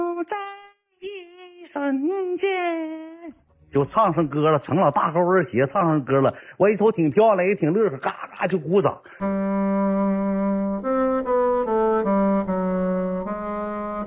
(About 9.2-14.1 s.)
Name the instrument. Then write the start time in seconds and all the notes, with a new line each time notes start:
bassoon
9.20 G3
10.82 C4
11.25 B3
11.65 A3
12.03 G3
12.46 F#3
13.24 G#3